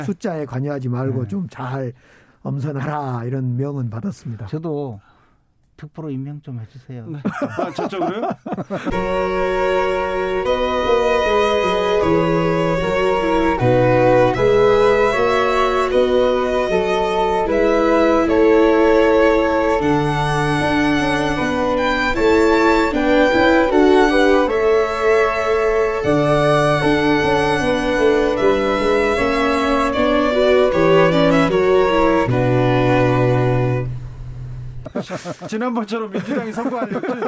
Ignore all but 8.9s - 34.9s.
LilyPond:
<<
  \new Staff \with { instrumentName = "violin" } { \time 4/4 \tempo 4 = 77 cis''2 dis''2 | cis''2 b'4 e''4~ | e''4 dis''2 e''4 | cis''2 fis''2~ |
fis''8 g''8 a''4 g''4 fis''4 | e''2 fis''2~ | fis''4 e''2 d''4 | cis''8 d''16 e''16 cis''4 b'2 | }
  \new Staff \with { instrumentName = "flute" } { \time 4/4 ais'2 b'2~ | b'4 ais'4 fis'4 b'4 | cis''4 b'4 a'4 b'4 | a'1 |
b'4 cis''4 b'4 a'8 b'8 | cis''2 d''4 a'4 | b'2 cis''4. b'8~ | b'4 ais'4 fis'2 | }
  \new Staff \with { instrumentName = "viola" } { \time 4/4 fis'2. gis'4~ | gis'4 fis'8 e'8 dis'4 gis'4 | fis'2. e'4~ | e'2 d'2~ |
d'4 e'4 d'8 e'8 fis'8 g'8 | a'2. d'4~ | d'2 cis'4 d'8 fis'8 | g'8 cis'8 fis'8 e'8 d'2 | }
  \new Staff \with { instrumentName = "tuba" } { \time 4/4 fis2 b8 ais8 gis8 fis8 | e4 fis4 b,4 gis4 | ais4 b4 fis4 gis4 | a2 d4 d'8 cis'8 |
b4 a4 b8 cis'8 d'4 | a2 d4 d'8 cis'8 | b8 a8 g8 gis8 ais4 b4 | e4 fis4 b,2 | }
>>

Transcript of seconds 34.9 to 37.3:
지난번처럼 민주당이 선거하려고